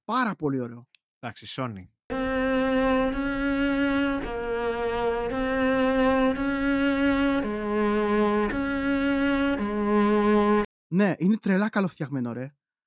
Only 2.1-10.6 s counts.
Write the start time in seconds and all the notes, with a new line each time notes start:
2.10 C4
3.13 C#4
4.24 A#3
5.30 C4
6.36 C#4
7.43 G#3
8.50 C#4
9.58 G#3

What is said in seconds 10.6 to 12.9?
Ναι, είναι τρελά καλοφτιαγμένο, ρε.